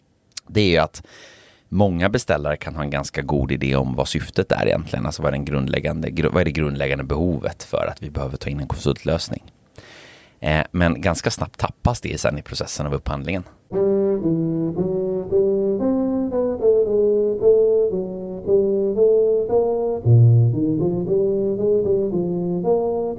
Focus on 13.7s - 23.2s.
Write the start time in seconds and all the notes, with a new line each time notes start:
13.71 G3
14.21 E3
14.76 F#3
15.30 G3
15.79 C4
16.31 B3
16.60 A3
16.85 G#3
17.40 A3
17.90 F#3
18.46 G3
18.95 A3
19.48 A#3
20.04 A#2
20.52 D#3
20.79 F3
21.07 G3
21.57 G#3
21.84 G3
22.11 F3
22.63 A#3